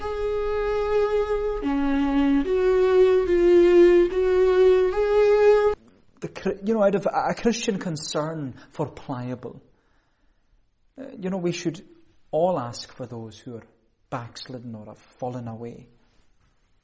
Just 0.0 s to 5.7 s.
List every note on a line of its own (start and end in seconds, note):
0.00 1.62 G#4
1.62 2.44 C#4
2.45 3.26 F#4
3.26 4.08 F4
4.11 4.92 F#4
4.92 5.74 G#4